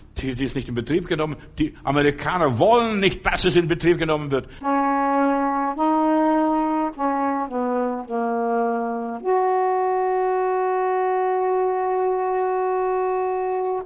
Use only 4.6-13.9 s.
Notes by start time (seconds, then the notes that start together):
4.61 C#4
5.75 D#4
6.93 C#4
7.47 B3
8.05 A#3
9.20 F#4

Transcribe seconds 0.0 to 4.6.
die, die ist nicht in Betrieb genommen. Die Amerikaner wollen nicht, dass es in Betrieb genommen wird.